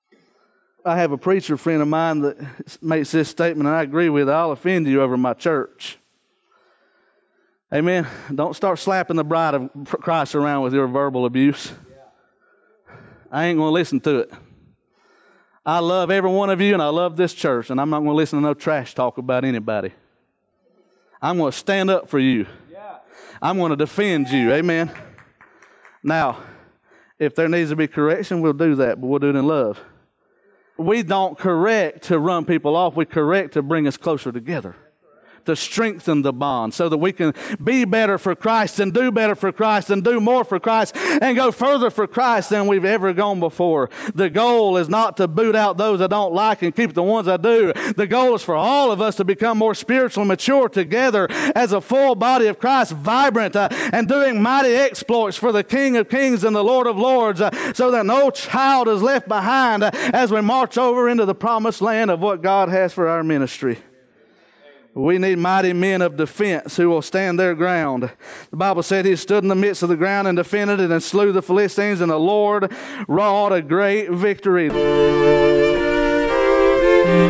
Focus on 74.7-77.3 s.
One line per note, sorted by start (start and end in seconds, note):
74.70 75.73 D3
74.70 76.26 F4
74.70 75.73 A4
74.70 76.27 D5
75.73 76.29 D4
75.73 76.77 A#4
76.27 76.80 E4
76.27 76.79 G4
76.27 77.30 C5
76.79 77.05 F4
76.79 77.04 F4
76.79 77.05 A4
77.04 77.29 F3
77.04 77.30 D#4
77.04 77.30 G4